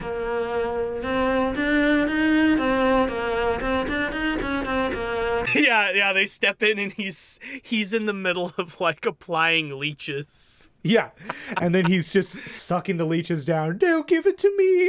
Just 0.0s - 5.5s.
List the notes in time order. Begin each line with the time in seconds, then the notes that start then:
0.00 A#3
1.03 C4
1.55 D4
2.07 D#4
2.57 C4
3.08 A#3
3.61 C4
3.88 D4
4.12 D#4
4.42 C#4
4.65 C4
4.93 A#3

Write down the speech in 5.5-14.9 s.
yeah, yeah. They step in and he's he's in the middle of like applying leeches. Yeah. And then he's just sucking the leeches down. No, give it to me.